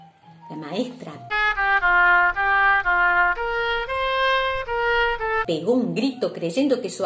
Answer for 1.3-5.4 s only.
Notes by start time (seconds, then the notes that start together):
1.30 G#4
1.56 G4
1.81 F4
2.35 G4
2.84 F4
3.35 A#4
3.87 C5
4.66 A#4
5.19 A4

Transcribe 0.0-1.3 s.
La maestra